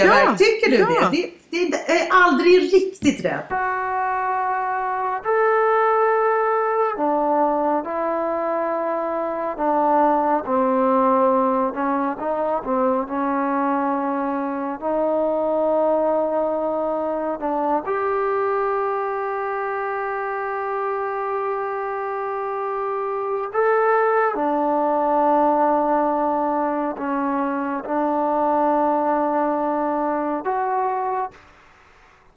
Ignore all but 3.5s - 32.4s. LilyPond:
\new Staff \with { instrumentName = "trombone" } { \time 4/4 \tempo 4 = 69 fis'2 a'2 | d'4 e'2 d'4 | c'4. cis'8 dis'8 c'8 cis'4~ | cis'4 dis'2. |
d'8 g'2.~ g'8~ | g'2. a'4 | d'2. cis'4 | d'2. fis'4 | }